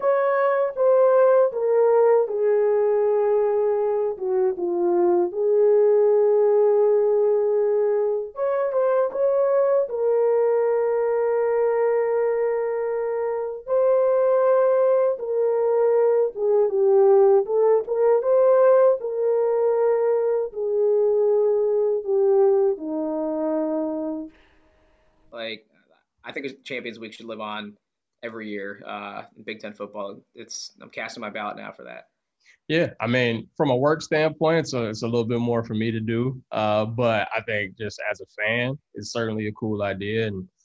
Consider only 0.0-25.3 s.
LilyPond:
\new Staff \with { instrumentName = "horn" } { \time 4/4 \tempo 4 = 79 cis''4 c''4 ais'4 gis'4~ | gis'4. fis'8 f'4 gis'4~ | gis'2. cis''8 c''8 | cis''4 ais'2.~ |
ais'2 c''2 | ais'4. gis'8 g'4 a'8 ais'8 | c''4 ais'2 gis'4~ | gis'4 g'4 dis'2 | }